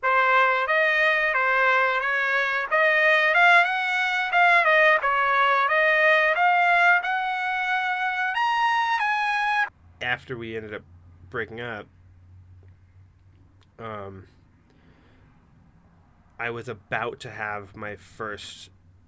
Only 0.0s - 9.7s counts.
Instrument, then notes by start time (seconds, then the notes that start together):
trumpet
0.02 C5
0.67 D#5
1.33 C5
2.00 C#5
2.70 D#5
3.34 F5
3.64 F#5
4.32 F5
4.65 D#5
5.02 C#5
5.68 D#5
6.35 F5
7.02 F#5
8.35 A#5
8.98 G#5